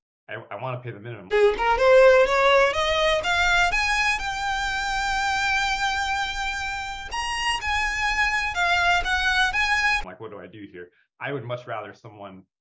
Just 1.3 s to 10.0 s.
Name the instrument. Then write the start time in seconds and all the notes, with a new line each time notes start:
violin
1.30 G#4
1.57 A#4
1.78 C5
2.26 C#5
2.73 D#5
3.23 F5
3.71 G#5
4.18 G5
7.11 A#5
7.61 G#5
8.54 F5
9.04 F#5
9.52 G#5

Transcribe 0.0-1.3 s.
I, I want to pay the minimum.